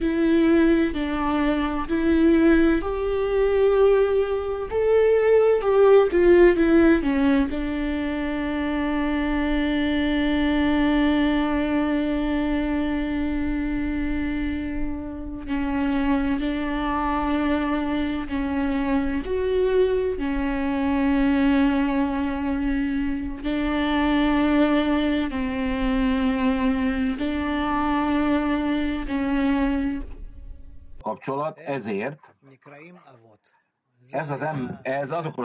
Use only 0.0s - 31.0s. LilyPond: \new Staff \with { instrumentName = "viola" } { \time 4/4 \tempo 4 = 64 e'4 d'4 e'4 g'4~ | g'4 a'4 g'8 f'8 e'8 cis'8 | d'1~ | d'1~ |
d'8 cis'4 d'2 cis'8~ | cis'8 fis'4 cis'2~ cis'8~ | cis'4 d'2 c'4~ | c'4 d'2 cis'4 | }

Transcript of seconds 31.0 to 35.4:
kapcsolat, ezért ez, az em, ez azokról